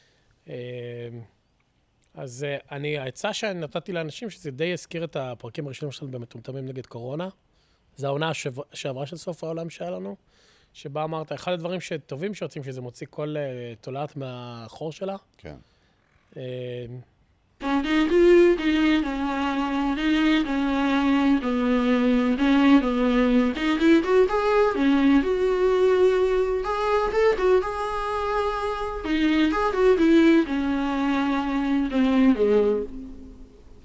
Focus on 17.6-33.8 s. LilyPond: \new Staff \with { instrumentName = "viola" } { \time 4/4 \tempo 4 = 126 cis'8 dis'8 f'4 dis'4 cis'4~ | cis'4 dis'4 cis'2 | b2 cis'4 b4~ | b8 dis'8 e'8 fis'8 gis'4 cis'4 |
fis'2. gis'4 | a'8 fis'8 gis'2. | dis'4 gis'8 fis'8 e'4 cis'4~ | cis'2 c'4 gis4 | }